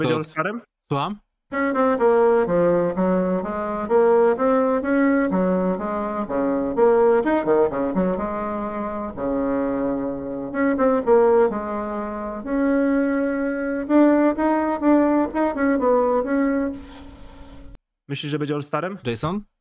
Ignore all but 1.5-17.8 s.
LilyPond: \new Staff \with { instrumentName = "bassoon" } { \time 4/4 \tempo 4 = 126 cis'8 c'8 ais4 f4 fis4 | gis4 ais4 c'4 cis'4 | fis4 gis4 cis4 ais4 | dis'8 dis8 cis8 fis8 gis2 |
cis2. cis'8 c'8 | ais4 gis2 cis'4~ | cis'2 d'4 dis'4 | d'4 dis'8 cis'8 b4 cis'4 | }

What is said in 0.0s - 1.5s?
Myślisz, że będzie All-Starem? Słucham?